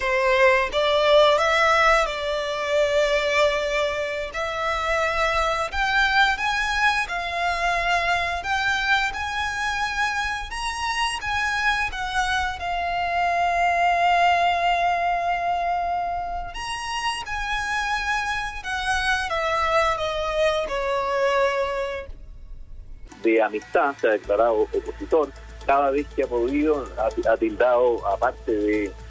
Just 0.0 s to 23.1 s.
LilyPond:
\new Staff \with { instrumentName = "violin" } { \time 4/4 \tempo 4 = 87 c''4 d''4 e''4 d''4~ | d''2~ d''16 e''4.~ e''16~ | e''16 g''4 gis''4 f''4.~ f''16~ | f''16 g''4 gis''2 ais''8.~ |
ais''16 gis''4 fis''4 f''4.~ f''16~ | f''1 | ais''4 gis''2 fis''4 | e''4 dis''4 cis''2 | }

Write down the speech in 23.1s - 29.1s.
de amistad, se ha declarado opositor, cada vez que ha podido ha, tildado, aparte de,